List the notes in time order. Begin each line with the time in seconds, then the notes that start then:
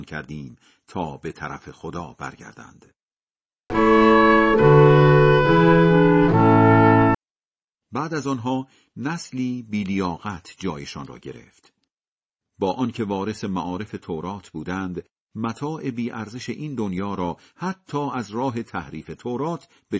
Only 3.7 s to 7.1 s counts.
3.70 A3 E4 A4 C#5
4.57 D3 F#4 B4
5.43 E3 E4 G#4
5.89 D4
6.30 A2 C#4 E4 A4